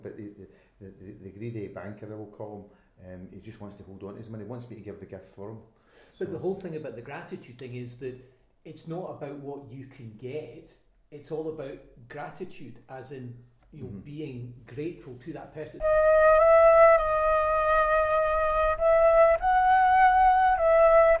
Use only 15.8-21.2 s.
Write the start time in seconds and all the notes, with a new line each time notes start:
15.80 D#5
16.39 E5
16.97 D#5
18.78 E5
19.39 F#5
20.58 E5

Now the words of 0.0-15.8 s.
But the, the, the, the greedy banker, I will call him, um, he just wants to hold on to his money. He wants me to give the gift for him. But the whole thing about the gratitude thing is that it's not about what you can get. It's all about gratitude, as in you know, Mhm. being grateful to that person.